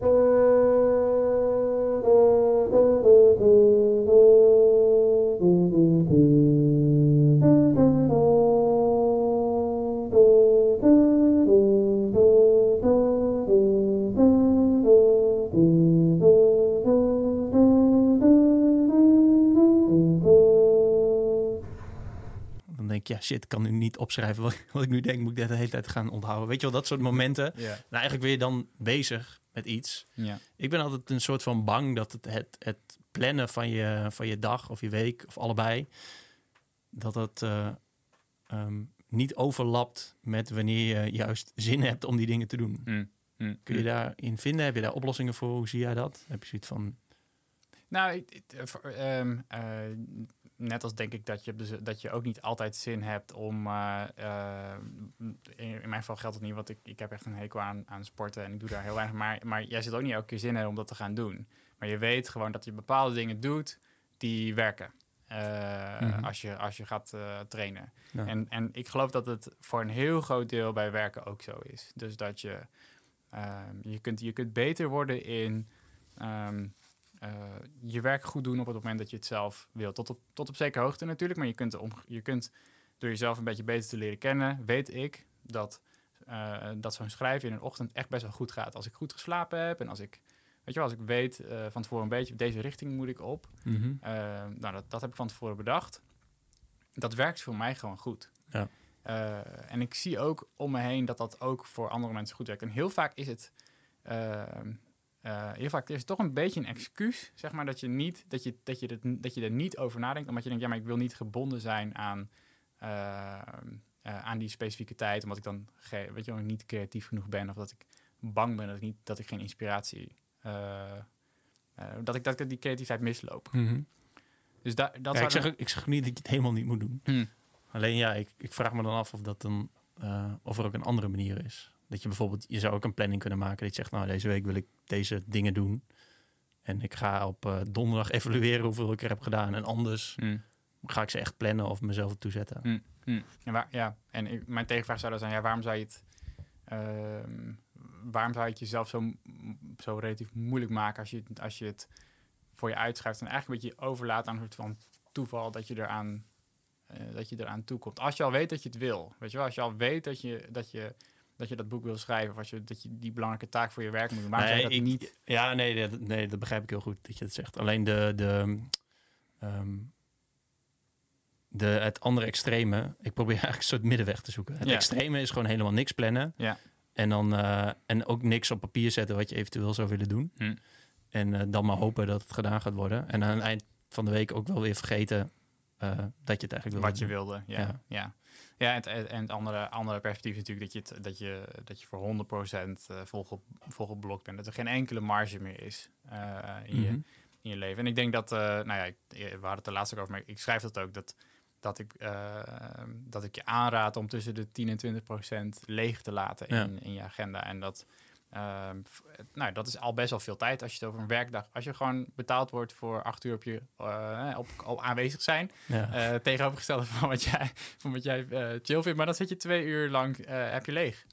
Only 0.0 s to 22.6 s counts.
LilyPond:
\new Staff \with { instrumentName = "tuba" } { \time 4/4 \tempo 4 = 89 b2. ais4 | b8 a8 gis4 a2 | f8 e8 d2 d'8 c'8 | ais2. a4 |
d'4 g4 a4 b4 | g4 c'4 a4 e4 | a4 b4 c'4 d'4 | dis'4 e'8 e8 a2 | }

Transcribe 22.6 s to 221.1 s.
Dan denk ik, ja shit, ik kan nu niet opschrijven wat, wat ik nu denk. Moet ik dat de hele tijd gaan onthouden. Weet je wel, dat soort momenten. Ja. Nou, eigenlijk ben je dan bezig met iets. Ja. Ik ben altijd een soort van bang dat het, het, het plannen van je, van je dag of je week of allebei, dat het eh, ehm, niet overlapt met wanneer je juist zin hebt om die dingen te doen. Hm. Hm. Kun je daarin vinden? Heb je daar oplossingen voor? Hoe zie jij dat? Heb je zoiets van, Nou, ik- eh, ehm, eh, net als denk ik dat je, dat je ook niet altijd zin hebt om. eh, in, in mijn geval geldt het niet, want ik, ik heb echt een hekel aan, aan sporten en ik doe daar heel weinig. Maar, maar jij zit ook niet elke keer zin hebben om dat te gaan doen. Maar je weet gewoon dat je bepaalde dingen doet die werken. Mhm. als, je, als je gaat trainen. Ja. En, en ik geloof dat het voor een heel groot deel bij werken ook zo is. Dus dat je, ehm, je, kunt, je kunt beter worden in ehm, eh, je werk goed doen op het moment dat je het zelf wil. Tot op, tot op zekere hoogte natuurlijk, maar je kunt, om, je kunt door jezelf een beetje beter te leren kennen, weet ik dat, eh, dat zo'n schrijven in een ochtend echt best wel goed gaat. Als ik goed geslapen heb en als ik, weet je wel, als ik weet eh, van tevoren een beetje, deze richting moet ik op. Mhm. Nou, dat, dat heb ik van tevoren bedacht. Dat werkt voor mij gewoon goed. Ja. En ik zie ook om me heen dat dat ook voor andere mensen goed werkt. En heel vaak is het, eh, heel vaak is het toch een beetje een excuus, zeg maar, dat je, niet, dat, je, dat, je dat je er niet over nadenkt. Omdat je denkt, ja, maar ik wil niet gebonden zijn aan, eh, eh, aan die specifieke tijd. Omdat ik dan weet je, niet creatief genoeg ben. Of dat ik bang ben dat ik, niet, dat ik geen inspiratie... eh, dat, ik, dat ik die creativiteit misloop. Mhm. Dus da, dat Ja, ik, zeg, ik zeg niet dat je het helemaal niet moet doen. Hm. Alleen ja, ik, ik vraag me dan af of, dat dan, of er ook een andere manier is. Dat je bijvoorbeeld, je zou ook een planning kunnen maken. Dat je zegt, nou deze week wil ik deze dingen doen. En ik ga op eh, donderdag evalueren hoeveel ik er heb gedaan. En anders Hm. ga ik ze echt plannen of mezelf ertoe zetten. Hm. Hm. En, waar, ja. en ik- mijn tegenvraag zou dan zijn, ja, waarom zou je het... ehm, waarom zou je het jezelf zo, zo relatief moeilijk maken als je, het- als je het voor je uitschrijft en eigenlijk een beetje overlaat aan soort van toeval dat je eraan, eh, dat je eraan toekomt. Als je al weet dat je het wil, weet je wel, als je al weet dat je dat, je, dat, je dat boek wil schrijven of als je, dat je die belangrijke taak voor je werk moet je dat ik, niet... Ja, nee, dat, nee, dat begrijp ik heel goed dat je het zegt. Alleen de, de, ehm, de, het andere extreme, ik probeer eigenlijk een soort middenweg te zoeken. Het Ja. extreme is gewoon helemaal niks plannen. Ja, En, dan, eh, en ook niks op papier zetten wat je eventueel zou willen doen. Hm. En eh, dan maar hopen dat het gedaan gaat worden. En aan het eind van de week ook wel weer vergeten eh, dat je het eigenlijk wil Wat je wilde, ja. Ja. Ja, ja. en het, en het andere, andere perspectief is natuurlijk dat je, het, dat je, dat je voor 100% eh, volge, volgeblokt bent. Dat er geen enkele marge meer is eh, in, je, Mhm. in je leven. En ik denk dat, eh, nou ja, ik, we hadden het er laatst ook over, maar ik schrijf dat ook, dat, dat, ik, dat ik je aanraad om tussen de 10 en 20% leeg te laten in, Ja. in je agenda. En dat, ehm, nou, dat is al best wel veel tijd als je het over een werkdag, als je gewoon betaald wordt voor acht uur op je eh, op, op aanwezig zijn, Ja. eh tegenovergestelde van wat jij, van wat jij eh, chill vindt. Maar dan zit je twee uur lang, heb je leeg.